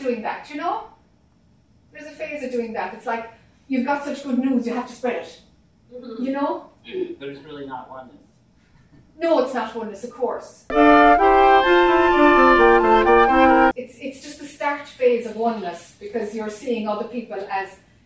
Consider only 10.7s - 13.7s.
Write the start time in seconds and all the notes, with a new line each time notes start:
10.70 D4 A4 D5 F5
11.17 E4 G4 C5 G5
11.62 F4 A5
11.86 E4
12.11 D4 D5
12.35 C4
12.57 A#3 G5
12.79 A3 C5 A5
13.03 A#3 D5 G5
13.27 C4 E4 C5
13.48 A#4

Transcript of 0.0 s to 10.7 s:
doing that, you know. There's a phase of doing that. It's like you've got such good news, you have to spread it. Mm-hmm. You know. But it's really not oneness. No, it's not oneness, of course.